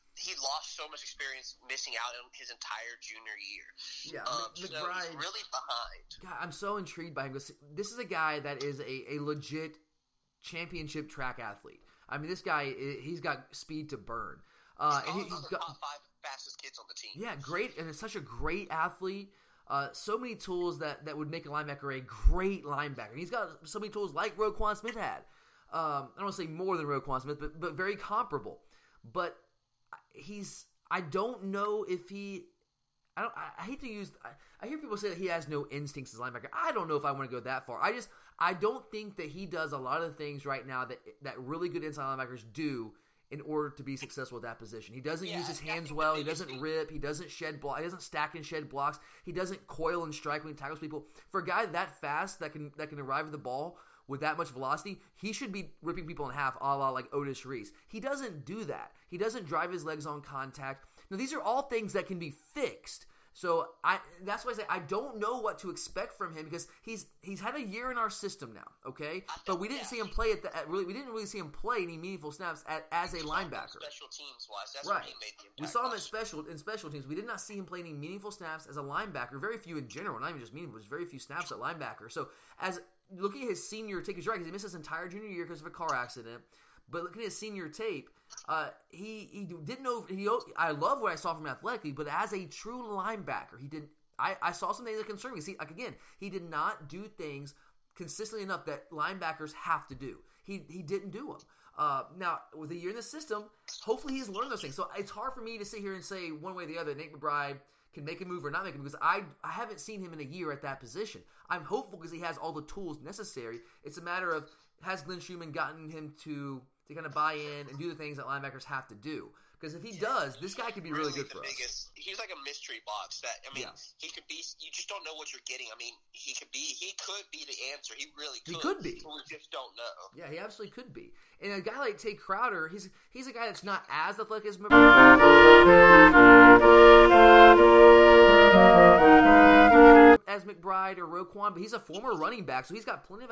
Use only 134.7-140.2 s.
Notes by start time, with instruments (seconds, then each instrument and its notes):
134.70 bassoon A#2, clarinet D4, oboe F4, flute D5
134.93 bassoon C3, clarinet D#4
135.18 bassoon D3, clarinet F4, oboe A#4
135.41 bassoon D#3
135.64 bassoon F3, oboe A4, flute C5
135.88 clarinet D#4
136.11 bassoon A#2, clarinet D4, oboe F4, flute A#4
136.60 bassoon A#3, clarinet F4, oboe A#4, flute D5
137.08 bassoon A3, oboe C5, flute F5
137.56 bassoon A#3, oboe A#4, flute D5
138.27 bassoon G#3
138.51 bassoon F#3, clarinet A#3, flute D#5
138.73 bassoon F3
138.97 bassoon D#3, clarinet D#4, flute F#5
139.20 bassoon G#3, oboe B4, flute F5
139.69 bassoon A#3, clarinet D4, oboe A#4
139.94 oboe G#4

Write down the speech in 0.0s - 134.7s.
he lost so much experience missing out on his entire junior year. Yeah, Um, Mc- so McBride. he's really behind. God, I'm so intrigued by him this is a guy that is a, a legit championship track athlete. I mean, this guy he's got speed to burn. Uh, and he, the got top five fastest kids on the team. yeah, great, and is such a great athlete. Uh, so many tools that, that would make a linebacker a great linebacker. He's got so many tools like Roquan Smith had. Um, I don't want to say more than Roquan Smith, but but very comparable. But he's I don't know if he. I don't. I, I hate to use. I, I hear people say that he has no instincts as a linebacker. I don't know if I want to go that far. I just I don't think that he does a lot of the things right now that that really good inside linebackers do in order to be successful at that position. He doesn't Yeah, use his hands well. He doesn't rip. He doesn't shed block. He doesn't stack and shed blocks. He doesn't coil and strike when he tackles people. For a guy that fast that can that can arrive at the ball with that much velocity, he should be ripping people in half, a la like Otis Reese. He doesn't do that. He doesn't drive his legs on contact. Now these are all things that can be fixed. So I that's why I say I don't know what to expect from him because he's he's had a year in our system now, okay? But we didn't yeah, see him play at, the, at really we didn't really see him play any meaningful snaps at, as a linebacker. Special teams wise, Right. he made the impact. We saw him at special in special teams. We did not see him play any meaningful snaps as a linebacker. Very few in general, not even just meaningful. Just very few snaps at linebacker. So as looking at his senior tape, he's right because he missed his entire junior year because of a car accident. But looking at his senior tape, uh, he he didn't know. He I love what I saw from him athletically, but as a true linebacker, he didn't. I, I saw some things that concerned me. See, like again, he did not do things consistently enough that linebackers have to do. He he didn't do them. Uh, now with a year in the system, hopefully he's learned those things. So it's hard for me to sit here and say one way or the other. Nate McBride can make a move or not make a move because I I haven't seen him in a year at that position. I'm hopeful because he has all the tools necessary. It's a matter of has Glenn Schumann gotten him to to kind of buy in and do the things that linebackers have to do. Because if he does, this guy could be really, good the for us. He's like a mystery box. That I mean, Yeah. he could be. You just don't know what you're getting. I mean, he could be. He could be the answer. He really could. He could be. We just don't know. Yeah, he absolutely could be. And a guy like Tae Crowder, he's he's a guy that's not as athletic as,